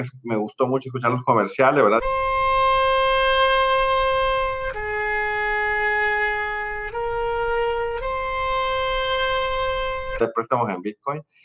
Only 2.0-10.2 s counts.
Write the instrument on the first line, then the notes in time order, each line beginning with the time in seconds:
oboe
2.00 C5
4.74 G#4
6.92 A#4
8.00 C5